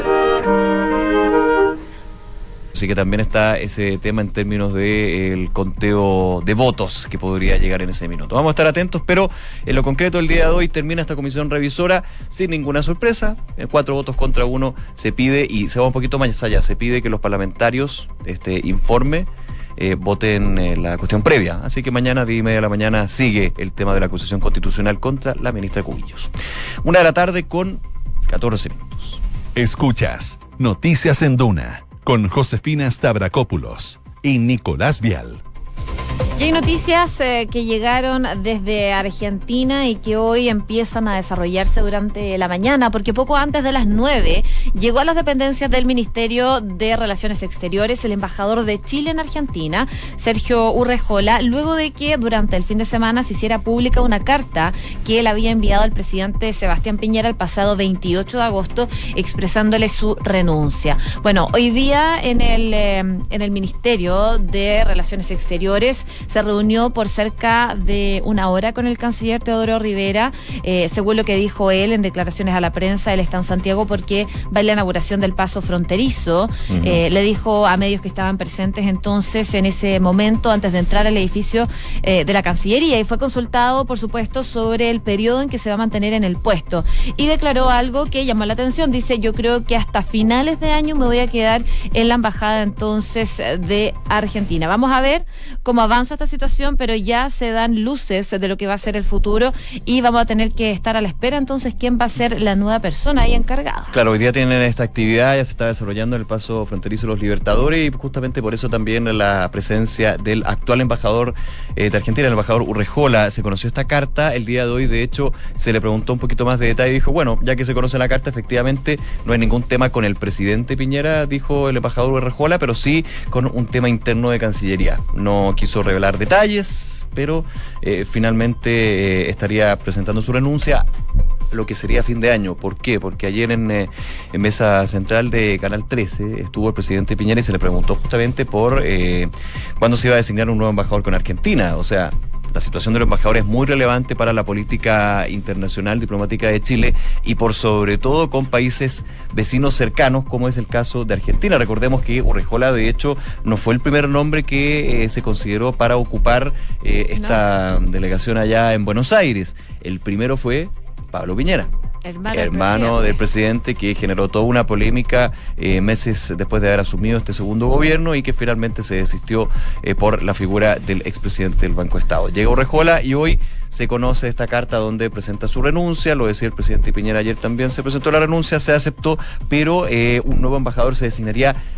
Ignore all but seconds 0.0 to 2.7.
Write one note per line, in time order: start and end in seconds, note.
0.00 0.44 D#3
0.00 0.43 A#3
0.00 0.42 G4
0.00 0.42 D#5
0.42 0.87 G3
0.42 1.74 D#4
0.42 0.85 A#4
0.42 1.07 A#4
0.89 1.29 G#3
0.89 1.31 C5
1.07 1.50 G#4
1.29 1.73 D#3
1.29 1.75 A#4
1.52 1.74 G4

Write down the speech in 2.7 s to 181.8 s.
Así que también está ese tema en términos del de, conteo de votos que podría llegar en ese minuto. Vamos a estar atentos, pero en lo concreto el día de hoy termina esta comisión revisora sin ninguna sorpresa. En cuatro votos contra uno se pide, y se va un poquito más allá, se pide que los parlamentarios este informe. Eh, voten eh, la cuestión previa. Así que mañana, 10 y media de la mañana, sigue el tema de la acusación constitucional contra la ministra Cubillos. Una de la tarde con 14 minutos. Escuchas Noticias en Duna con Josefina Stavrakopoulos y Nicolás Vial. Y hay noticias eh, que llegaron desde Argentina y que hoy empiezan a desarrollarse durante la mañana, porque poco antes de las 9 llegó a las dependencias del Ministerio de Relaciones Exteriores el embajador de Chile en Argentina, Sergio Urrejola, luego de que durante el fin de semana se hiciera pública una carta que él había enviado al presidente Sebastián Piñera el pasado 28 de agosto expresándole su renuncia. Bueno, hoy día en el, eh, en el Ministerio de Relaciones Exteriores se reunió por cerca de una hora con el canciller Teodoro Rivera, eh, según lo que dijo él en declaraciones a la prensa, él está en Santiago porque va a la inauguración del paso fronterizo. Eh, le dijo a medios que estaban presentes entonces en ese momento, antes de entrar al edificio eh, de la Cancillería, y fue consultado, por supuesto, sobre el periodo en que se va a mantener en el puesto. Y declaró algo que llamó la atención. Dice, yo creo que hasta finales de año me voy a quedar en la embajada entonces de Argentina. Vamos a ver cómo avanza esta situación, pero ya se dan luces de lo que va a ser el futuro y vamos a tener que estar a la espera entonces quién va a ser la nueva persona ahí encargada. Claro, hoy día tienen esta actividad, ya se está desarrollando el paso fronterizo de los Libertadores y justamente por eso también la presencia del actual embajador eh, de Argentina, el embajador Urrejola. Se conoció esta carta el día de hoy, de hecho se le preguntó un poquito más de detalle dijo, bueno, ya que se conoce la carta, efectivamente no hay ningún tema con el presidente Piñera, dijo el embajador Urrejola, pero sí con un tema interno de Cancillería. No quiso revelar detalles, pero eh, finalmente eh, estaría presentando su renuncia lo que sería fin de año. ¿Por qué? Porque ayer en, eh, en mesa central de Canal 13 estuvo el presidente Piñera y se le preguntó justamente por eh, cuándo se iba a designar un nuevo embajador con Argentina. O sea, la situación de los embajadores es muy relevante para la política internacional diplomática de Chile y por sobre todo con países vecinos cercanos, como es el caso de Argentina. Recordemos que Urrejola, de hecho, no fue el primer nombre que eh, se consideró para ocupar eh, esta delegación allá en Buenos Aires. El primero fue Pablo Piñera. Hermano, del, presidente. que generó toda una polémica eh, meses después de haber asumido este segundo gobierno y que finalmente se desistió eh, por la figura del expresidente del Banco de Estado. Llega Rejola y hoy se conoce esta carta donde presenta su renuncia, lo decía el presidente Piñera ayer también se presentó la renuncia, se aceptó, pero eh, un nuevo embajador se designaría